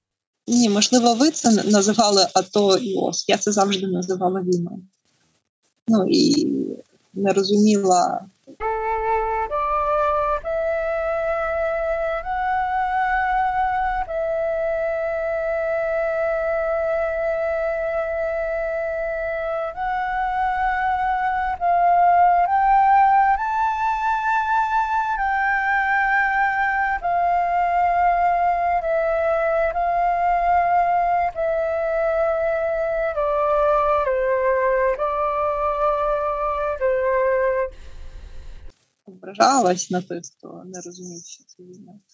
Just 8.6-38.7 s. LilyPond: \new Staff \with { instrumentName = "flute" } { \time 4/4 \tempo 4 = 66 a'4 d''4 e''2 | fis''2 e''2~ | e''1~ | e''16 fis''2 f''4 g''8.~ |
g''16 a''2 g''4.~ g''16~ | g''16 f''2 e''4 f''8.~ | f''4 e''2 d''4 | c''4 d''2 c''4 | }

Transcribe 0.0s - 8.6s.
Ні, можливо, ви це називали АТО і ОС. Я це завжди називала війною. Ну і не розуміла,